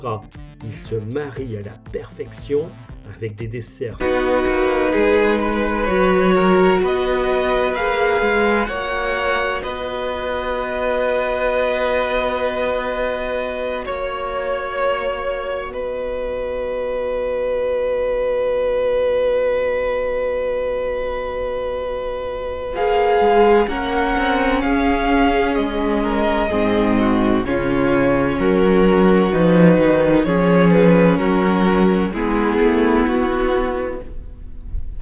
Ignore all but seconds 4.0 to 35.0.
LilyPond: <<
  \new Staff \with { instrumentName = "violin" } { \time 4/4 \tempo 4 = 64 b'2 cis''4 dis''4 | f''4 fis''4 dis''2~ | dis''2~ dis''8 cis''4.~ | cis''8 dis''2.~ dis''8~ |
dis''1 | f''4 fis''4 f''4 dis''4~ | dis''4 cis''4 ais'4 b'4 | cis''8 b'8 ais'4 gis'4 fis'4 | }
  \new Staff \with { instrumentName = "violin" } { \time 4/4 fis'4 gis'8 b'4 ais'8 b'4~ | b'4 cis''4 b'2~ | b'2~ b'8 cis''4.~ | cis''8 b'2.~ b'8~ |
b'1~ | b'4 ais'4 gis'4. ais'8 | gis'8 fis'8 f'4 fis'2 | gis'4 fis'4 e'2 | }
  \new Staff \with { instrumentName = "viola" } { \time 4/4 dis'2 fis'2 | gis'4 fis'2.~ | fis'1~ | fis'1~ |
fis'1 | gis'4 cis'2. | c'4 cis'2 dis'4 | cis'2 b2 | }
  \new Staff \with { instrumentName = "cello" } { \time 4/4 b8 ais8 gis4 fis4 b4 | ais8 gis8 ais4 b2~ | b2~ b8 ais4.~ | ais8 b2.~ b8~ |
b1 | ais8 gis8 ais8 c'8 cis'4 gis4 | gis,4 cis4 fis4 f8 dis8 | f4 fis4 gis8 a8 b4 | }
>>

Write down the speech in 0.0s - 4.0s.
gras, il se marie à la perfection avec des desserts